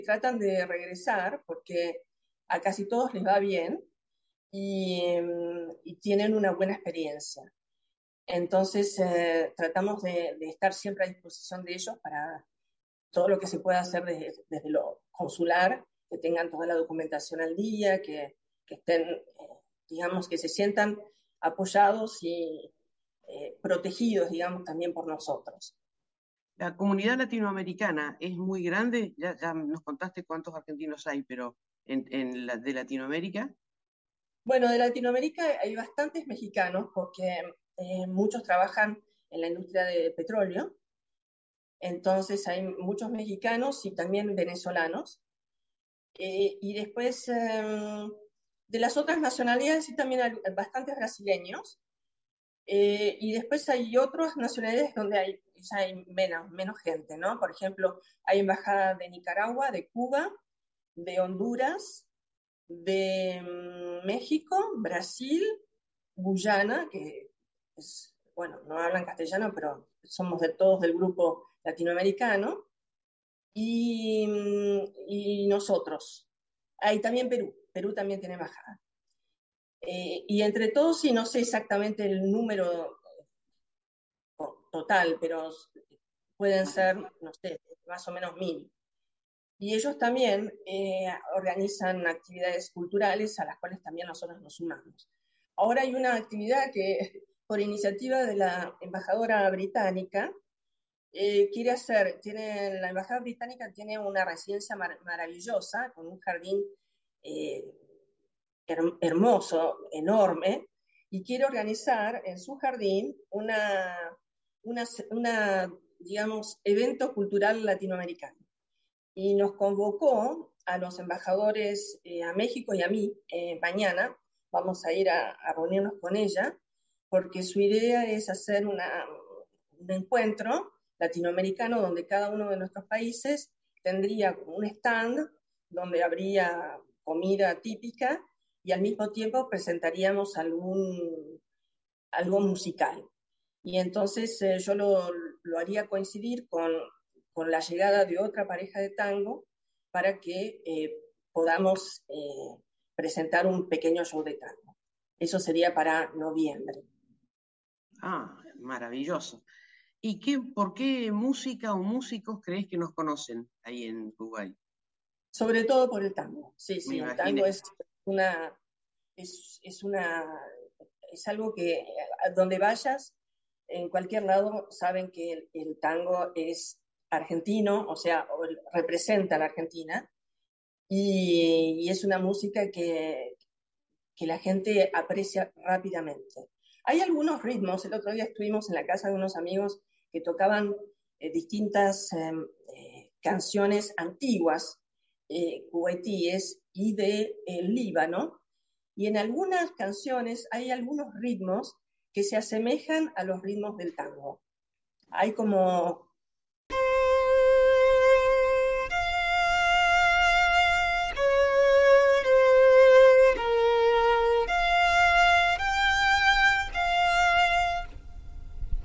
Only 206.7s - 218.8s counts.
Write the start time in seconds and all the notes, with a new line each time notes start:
206.70 C5
208.89 F5
211.15 C#5
212.24 C5
213.36 A#4
214.47 F5
215.58 G5
216.74 F5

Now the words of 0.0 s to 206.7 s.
tratan de regresar porque a casi todos les va bien y, y tienen una buena experiencia. Entonces, eh, tratamos de, estar siempre a disposición de ellos para todo lo que se pueda hacer desde, lo consular, que tengan toda la documentación al día, que, estén eh, digamos, que se sientan apoyados y eh, protegidos, digamos, también por nosotros. La comunidad latinoamericana es muy grande, ya, ya nos contaste cuántos argentinos hay, pero en, la, de Latinoamérica. Bueno, de Latinoamérica hay bastantes mexicanos porque eh, muchos trabajan en la industria de petróleo, entonces hay muchos mexicanos y también venezolanos. Eh, y después em, de las otras nacionalidades sí también hay bastantes brasileños. Eh, y después hay otras nacionalidades donde hay, hay menos, menos gente, ¿no? Por ejemplo, hay embajada de Nicaragua, de Cuba, de Honduras, de mm, México, Brasil, Guyana, que bueno, no hablan castellano, pero somos de todos del grupo latinoamericano, y, mm, y nosotros. Hay también Perú, Perú también tiene embajada. Eh, y entre todos, sí, no sé exactamente el número total, pero pueden ser, no sé, más o menos mil. Y ellos también eh, organizan actividades culturales a las cuales también nosotros nos sumamos. Ahora hay una actividad que, por iniciativa de la embajadora británica, eh, quiere hacer, tiene, la embajada británica tiene una residencia maravillosa con un jardín hermoso, enorme, y quiere organizar en su jardín una, una, digamos, evento cultural latinoamericano. Y nos convocó a los embajadores, eh, a México y a mí, eh, mañana, vamos a ir a, reunirnos con ella, porque su idea es hacer una, un encuentro latinoamericano donde cada uno de nuestros países tendría un stand donde habría comida típica y al mismo tiempo presentaríamos algún, algo musical. Y entonces eh, yo lo, haría coincidir con, la llegada de otra pareja de tango para que eh, podamos eh, presentar un pequeño show de tango. Eso sería para noviembre. Ah, maravilloso. ¿Y qué, por qué música o músicos crees que nos conocen ahí en Uruguay? Sobre todo por el tango. Sí, sí, el tango es una, es, una, es algo que donde vayas, en cualquier lado, saben que el, tango es argentino, o sea, representa a la Argentina, y, es una música que, que la gente aprecia rápidamente. Hay algunos ritmos, el otro día estuvimos en la casa de unos amigos que tocaban eh, distintas em, eh, canciones antiguas, eh, y de Líbano, y en algunas canciones hay algunos ritmos que se asemejan a los ritmos del tango. Hay como,